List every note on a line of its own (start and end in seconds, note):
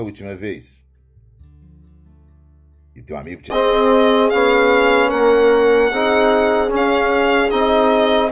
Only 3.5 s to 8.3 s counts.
3.50 4.30 C4
3.50 4.32 C4
3.50 5.08 G#4
3.50 4.30 D#5
4.30 5.12 B3
4.30 5.92 C#4
4.30 5.10 F5
5.08 5.91 A#3
5.08 5.88 A#4
5.08 6.70 F#5
5.91 6.71 C4
5.91 6.68 D#4
5.91 8.31 G#4
6.68 7.48 C#4
6.68 7.51 C#4
6.76 7.50 F5
7.50 8.31 C4
7.50 8.31 D#4
7.50 8.29 D#5